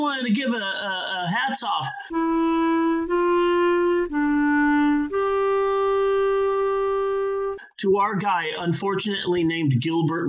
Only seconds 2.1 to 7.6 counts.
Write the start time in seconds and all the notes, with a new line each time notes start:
2.10 E4
3.07 F4
4.09 D4
5.10 G4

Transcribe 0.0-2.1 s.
wanted to give a, a, a hats off